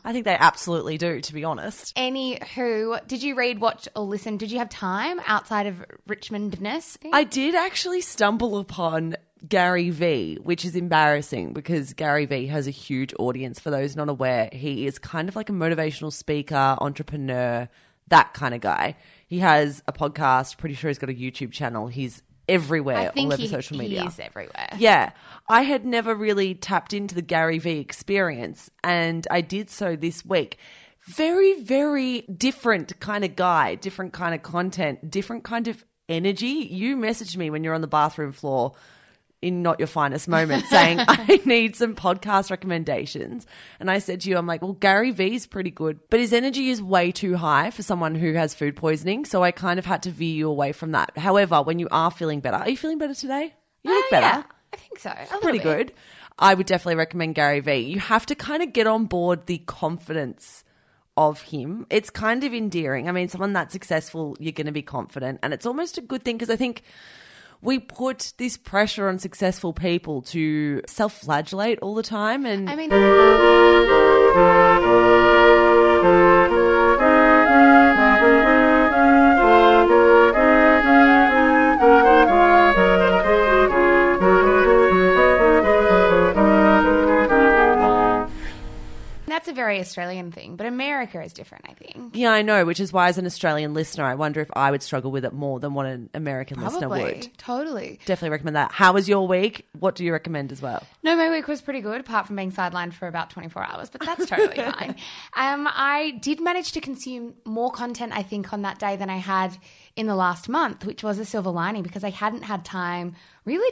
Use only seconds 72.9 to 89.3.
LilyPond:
<<
  \new Staff \with { instrumentName = "flute" } { \time 4/4 \tempo 4 = 125 d''2 c''2 | d''2~ d''8 c''4 cis''8~ | cis''8 dis''4 f''4 dis''4.~ | dis''8 f''2 cis''4 dis''8~ |
dis''8 f''8 fis''8 gis''4 fis''4 f''8~ | f''8 dis''2 cis''4.~ | cis''4. dis''2 cis''8 | dis''4 b'4 ais'8 gis'4. | }
  \new Staff \with { instrumentName = "oboe" } { \time 4/4 ais'2. a'4 | ais'2~ ais'8 a'4 ais'8~ | ais'8 gis'2.~ gis'8~ | gis'4. c''4 ais'4 gis'8~ |
gis'2~ gis'8 ais'8 c''8 cis''8~ | cis''4 c''16 ais'16 c''4 gis'4 ais'8 | b'8 cis''2 b'4. | ais'4. gis'8 g'4 dis'4 | }
  \new Staff \with { instrumentName = "clarinet" } { \time 4/4 g'4 f'4 g'4 f'4~ | f'1~ | f'8 dis'4 cis'4 c'8 cis'8 dis'8~ | dis'8 cis'4 f'2 dis'8~ |
dis'8 cis'4 dis'4 cis'8 dis'8 f'8~ | f'8 ais'4 gis'8 fis'8 f'4 fis'8~ | fis'2 dis'8 gis'4. | dis'2 cis'8 b4. | }
  \new Staff \with { instrumentName = "bassoon" } { \time 4/4 g8 a8 ais4 dis4 f4 | ais,4 ais4. f4 ais8~ | ais8 c'4 cis'4 gis8 ais8 c'8~ | c'8 cis'4 a4 ais4 c'8~ |
c'8 cis'4 c'4 ais4 gis8~ | gis8 fis4 gis4 cis4 fis8 | gis8 ais8 fis8 b8 ais8 gis8 fis8 f8 | g4 gis4 dis4 gis,4 | }
>>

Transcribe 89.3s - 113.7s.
that's a very Australian thing, but America is different, I think. yeah, I know, which is why as an Australian listener, I wonder if I would struggle with it more than what an American listener would. Totally. Definitely recommend that. How was your week? What do you recommend as well? No, my week was pretty good, apart from being sidelined for about 24 hours, but that's totally fine. Um, I did manage to consume more content, I think, on that day than I had in the last month, which was a silver lining because I hadn't had time really